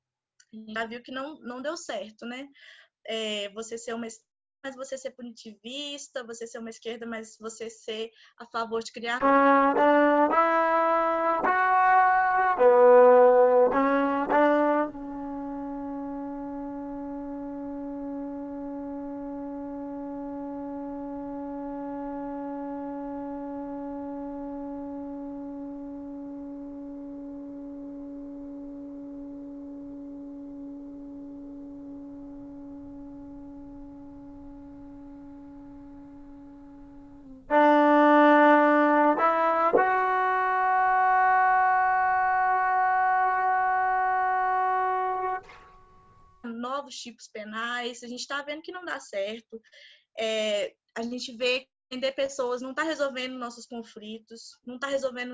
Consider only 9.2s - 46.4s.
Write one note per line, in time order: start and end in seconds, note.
9.21 9.76 C#4
9.76 10.30 D4
10.30 11.43 E4
11.45 12.57 F#4
12.57 13.70 B3
13.73 14.29 C#4
14.31 14.87 D4
14.87 37.50 C#4
37.50 39.17 D4
39.17 39.74 E4
39.77 45.43 F#4